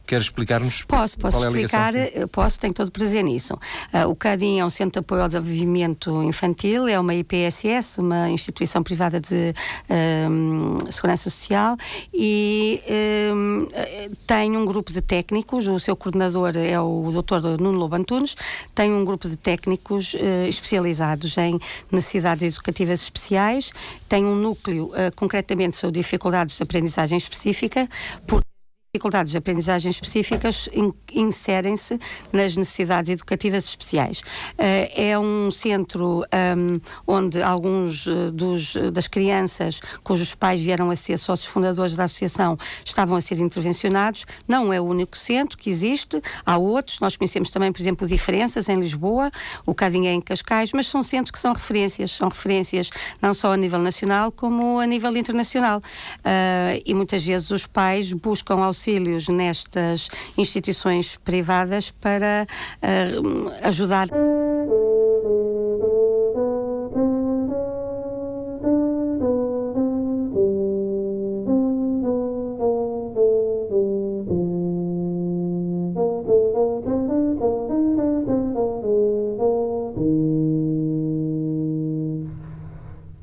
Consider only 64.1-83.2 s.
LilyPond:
\new Staff \with { instrumentName = "tuba" } { \time 4/4 \tempo 4 = 106 d'4 a4 gis4 a4 | b4 c'4 cis'2 | d'4 b4 c'4 g4~ | g4 c'4 b4 ais4 |
a4 g4 f2~ | f4 ais8 a8 ais8 c'8 d'8 ais8 | dis'8 d'8 c'8 ais8 gis4 ais4 | dis1 | }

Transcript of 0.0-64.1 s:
Quer explicar-nos? Posso, posso é explicar, posso, tenho todo prazer nisso. Uh, o CADIM é um Centro de Apoio ao Desenvolvimento Infantil, é uma IPSS, uma instituição privada de um, segurança social e um, tem um grupo de técnicos, o seu coordenador é o Dr. Nuno Lobo Antunes, tem um grupo de técnicos uh, especializados em necessidades educativas especiais, tem um núcleo uh, concretamente sobre dificuldades de aprendizagem específica, porque dificuldades de aprendizagem específicas inserem-se nas necessidades educativas especiais. Uh, é um centro um, onde alguns uh, dos, das crianças cujos pais vieram a ser sócios fundadores da associação estavam a ser intervencionados. Não é o único centro que existe, há outros. Nós conhecemos também, por exemplo, Diferenças em Lisboa, o Cadinha em Cascais, mas são centros que são referências, são referências não só a nível nacional como a nível internacional. Uh, e muitas vezes os pais buscam auxílio auxílios nestas instituições privadas para uh, ajudar